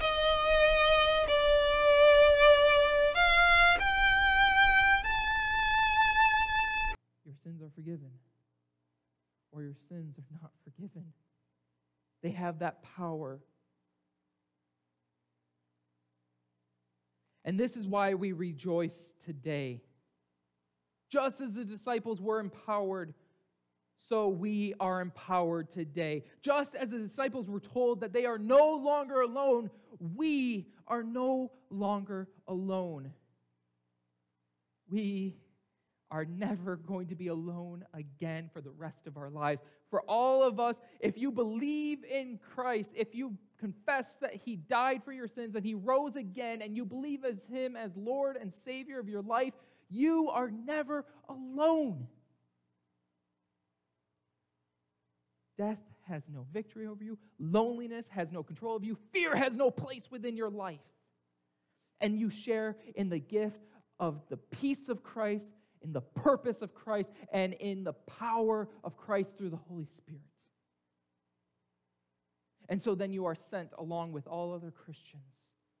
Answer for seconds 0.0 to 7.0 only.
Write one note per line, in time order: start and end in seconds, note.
0.00 1.26 D#5
1.27 3.14 D5
3.14 3.77 F5
3.79 5.03 G5
5.03 6.93 A5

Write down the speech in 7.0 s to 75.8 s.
Your sins are forgiven, or Your sins are not forgiven. They have that power. And this is why we rejoice today. Just as the disciples were empowered, so we are empowered today. Just as the disciples were told that they are no longer alone, we are no longer alone. We are never going to be alone again for the rest of our lives. For all of us, if you believe in Christ, if you confess that He died for your sins and He rose again, and you believe as Him as Lord and Savior of your life, you are never alone. Death has no victory over you, loneliness has no control of you, fear has no place within your life. And you share in the gift of the peace of Christ, in the purpose of Christ, and in the power of Christ through the Holy Spirit. And so then you are sent along with all other Christians